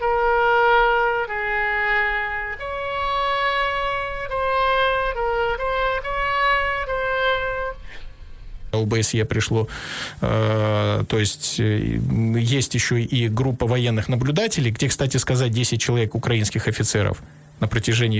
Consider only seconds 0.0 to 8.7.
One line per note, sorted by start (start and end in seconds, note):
0.00 1.27 A#4
1.27 2.56 G#4
2.59 4.29 C#5
4.29 5.15 C5
5.15 5.58 A#4
5.58 6.01 C5
6.03 6.86 C#5
6.86 7.72 C5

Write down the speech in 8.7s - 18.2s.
ОБСЕ пришло. То есть есть еще и группа военных наблюдателей, где, кстати сказать, 10 человек украинских офицеров– на протяжении